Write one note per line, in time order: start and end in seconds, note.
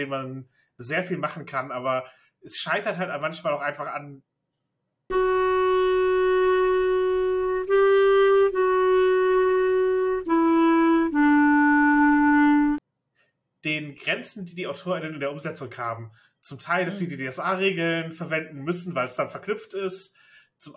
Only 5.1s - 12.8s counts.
5.10 7.65 F#4
7.67 8.51 G4
8.51 10.22 F#4
10.26 11.10 E4
11.10 12.78 D4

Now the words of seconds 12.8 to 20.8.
den Grenzen, die die AutorInnen in der Umsetzung haben. Zum Teil, dass sie die DSA-Regeln verwenden müssen, weil es dann verknüpft ist. Zum